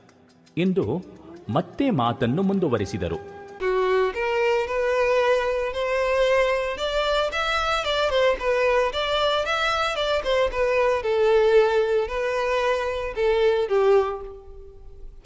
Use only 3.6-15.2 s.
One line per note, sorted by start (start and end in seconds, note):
3.60 4.13 F#4
4.14 4.67 A#4
4.67 5.73 B4
5.73 6.77 C5
6.77 7.30 D5
7.32 7.84 E5
7.84 8.09 D5
8.09 8.36 C5
8.39 8.92 B4
8.92 9.45 D5
9.45 9.95 E5
9.95 10.22 D5
10.23 10.50 C5
10.51 11.02 B4
11.02 12.08 A4
12.08 13.14 B4
13.15 13.68 A4
13.68 14.21 G4